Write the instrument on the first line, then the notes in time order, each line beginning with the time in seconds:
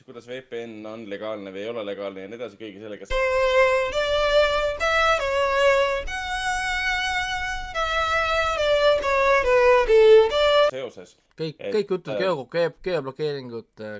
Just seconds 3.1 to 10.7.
violin
3.10 C5
3.92 D5
4.80 E5
5.19 C#5
6.07 F#5
7.74 E5
8.57 D5
9.02 C#5
9.44 B4
9.87 A4
10.30 D5